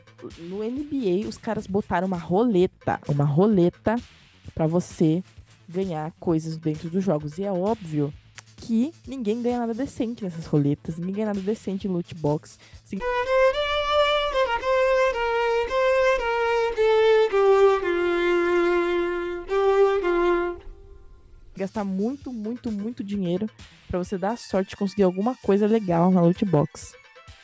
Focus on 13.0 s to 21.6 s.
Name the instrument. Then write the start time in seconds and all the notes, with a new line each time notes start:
violin
13.00 B4
13.26 C5
13.53 D5
14.33 C5
14.45 A#4
14.61 C5
15.13 A#4
15.69 C5
16.18 A#4
16.76 A4
17.31 G4
17.82 F4
19.49 G4
20.02 F4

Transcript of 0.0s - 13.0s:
no NBA os caras botaram uma roleta, uma roleta pra você ganhar coisas dentro dos jogos. E é óbvio que ninguém ganha nada decente nessas roletas, ninguém ganha nada decente em loot box, sem